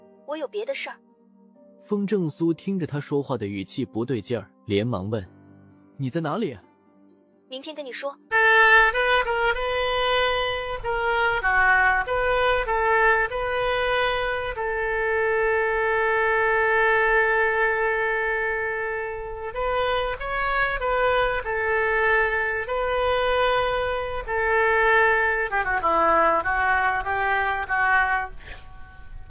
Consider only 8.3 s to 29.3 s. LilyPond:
\new Staff \with { instrumentName = "oboe" } { \time 4/4 \tempo 4 = 96 a'4 b'8 ais'8 b'2 | ais'4 fis'4 b'4 a'4 | b'2 a'2~ | a'1~ |
a'2 b'4 cis''4 | b'4 a'2 b'4~ | b'4. a'2 g'16 fis'16 | e'4 fis'4 g'4 fis'4 | }